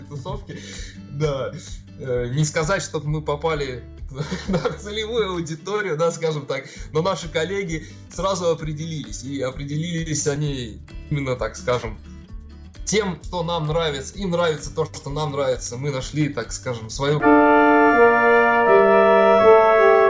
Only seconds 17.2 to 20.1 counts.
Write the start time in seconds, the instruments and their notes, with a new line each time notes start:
17.20 tuba D4, saxophone A4, trumpet D5, clarinet F5
17.92 tuba A#3, saxophone A#4
18.65 tuba G3, clarinet E5
19.38 tuba A3, saxophone A4, trumpet C#5
19.75 saxophone G4